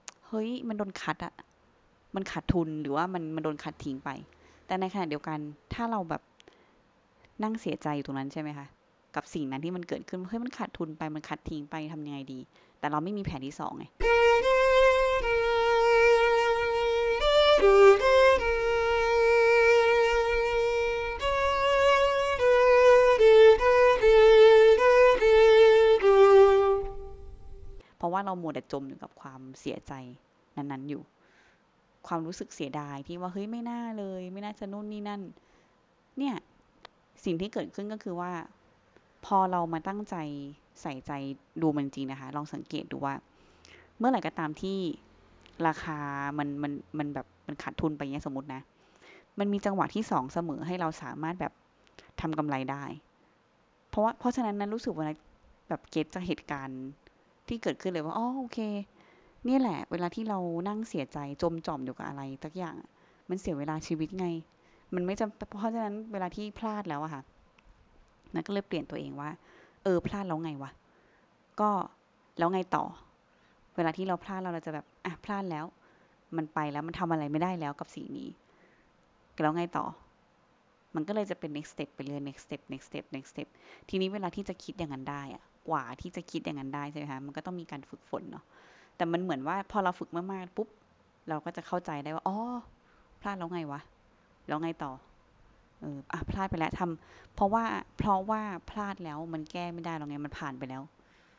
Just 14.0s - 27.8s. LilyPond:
\new Staff \with { instrumentName = "violin" } { \time 4/4 \tempo 4 = 150 ais'4 c''2 ais'4~ | ais'1 | d''4 g'4 c''4 ais'4~ | ais'1~ |
ais'2 cis''2~ | cis''4 b'2 a'4 | b'4 a'2 b'4 | a'2 g'2 | }